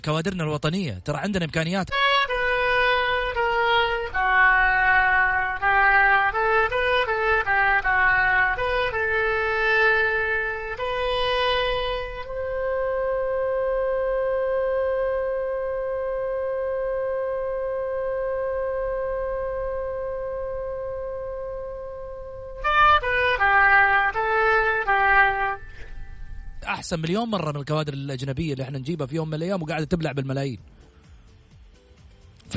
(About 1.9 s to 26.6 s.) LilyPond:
\new Staff \with { instrumentName = "oboe" } { \time 4/4 \tempo 4 = 81 cis''8 b'4. ais'4 fis'4~ | fis'4 g'4 a'8 b'8 a'8 g'8 | fis'4 b'8 a'2~ a'8 | b'2 c''2~ |
c''1~ | c''1~ | c''1 | d''8 b'8 g'4 a'4 g'4 | }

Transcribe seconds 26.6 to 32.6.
أحسن مليون مرة من الكوادر الأجنبية اللي إحنا نجيبها في يوم من الأيام وقاعدة تبلع بالملايين. في